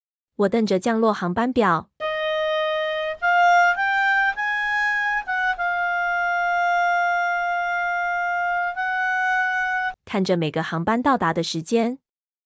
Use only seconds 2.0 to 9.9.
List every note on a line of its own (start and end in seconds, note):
2.00 3.16 D#5
3.21 3.75 F5
3.75 4.34 G5
4.35 5.23 G#5
5.26 5.55 F#5
5.57 8.75 F5
8.75 9.92 F#5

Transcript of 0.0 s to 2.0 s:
我瞪着降落航班表。